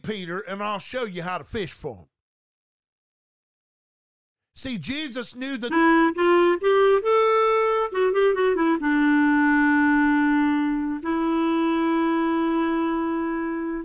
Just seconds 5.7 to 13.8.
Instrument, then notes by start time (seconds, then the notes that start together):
clarinet
5.70 E4
6.14 F4
6.60 G4
7.02 A4
7.92 F#4
8.13 G4
8.34 F#4
8.55 E4
8.80 D4
11.02 E4